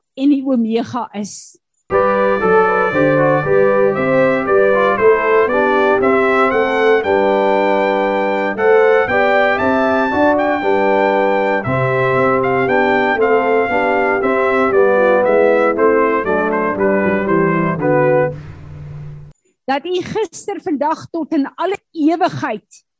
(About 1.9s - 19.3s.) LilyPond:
<<
  \new Staff \with { instrumentName = "trumpet" } { \time 4/4 \tempo 4 = 117 d''1 | e''4 d''4 c''4 d''4 | e''4 fis''4 g''2~ | g''4 fis''4 g''4 a''4~ |
a''8 g''2~ g''8 e''4~ | e''8 f''8 g''4 f''2 | e''4 d''4 e''4 c''4 | d''8 c''8 b'4 c''4 b'4 | }
  \new Staff \with { instrumentName = "horn" } { \time 4/4 b'4 a'8 b'8 c''4 b'4 | c''4 b'4 a'4 g'4~ | g'4 a'4 b'2~ | b'4 c''4 d''4 e''4 |
d''4 b'2 g'4~ | g'2 a'4 g'4~ | g'4. f'8 e'2 | d'2 g'8 e'8 fis'4 | }
  \new Staff \with { instrumentName = "trombone" } { \time 4/4 g'4 a'4 g'8 fis'8 g'4~ | g'4. f'8 e'4 d'4 | c'2 d'2~ | d'4 a'4 g'2 |
fis'4 d'2 c'4~ | c'4 d'4 c'4 d'4 | c'4 b2 c'4 | a4 g2 b4 | }
  \new Staff \with { instrumentName = "tuba" } { \time 4/4 g4 fis4 d4 g4 | c'4 g4 a4 b4 | c'4 a4 g2~ | g4 a4 b4 c'4 |
d'4 g2 c4 | c'4 b4 a4 b4 | c'4 g4 gis4 a4 | fis4 g8 fis8 e4 d4 | }
>>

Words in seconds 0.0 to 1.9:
en die Omega is.